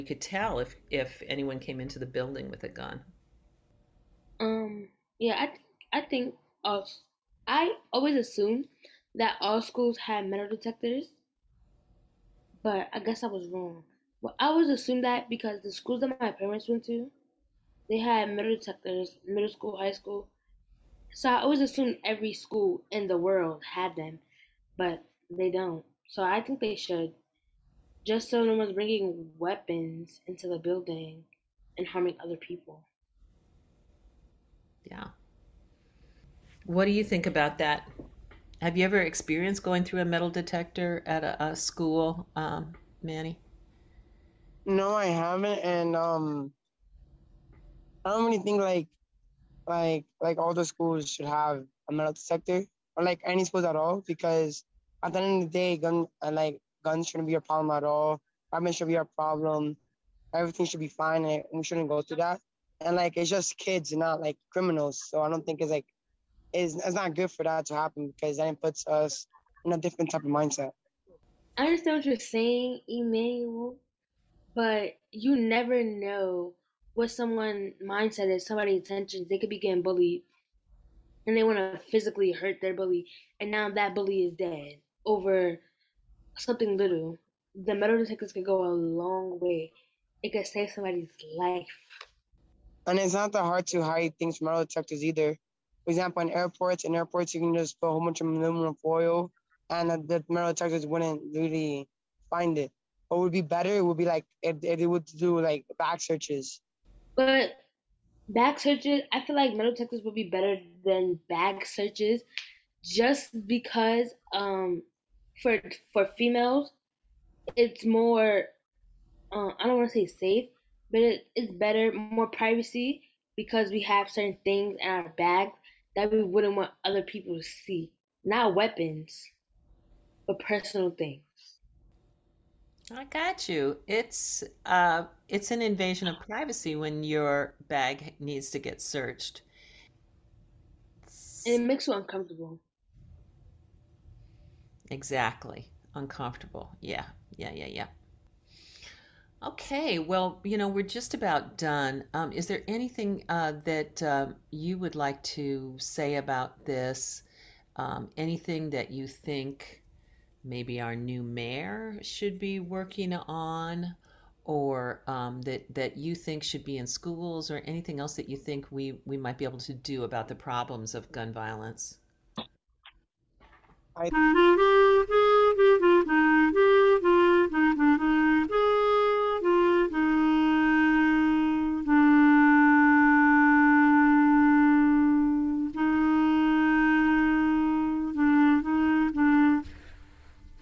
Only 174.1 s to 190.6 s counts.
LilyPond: \new Staff \with { instrumentName = "clarinet" } { \time 4/4 \tempo 4 = 124 dis'8 f'8 g'4 gis'4 g'8 f'8 | dis'4 g'4 f'4 dis'8 d'8 | dis'4 gis'2 f'4 | dis'1 |
d'1~ | d'1 | dis'1~ | dis'4 d'4 dis'4 d'4 | }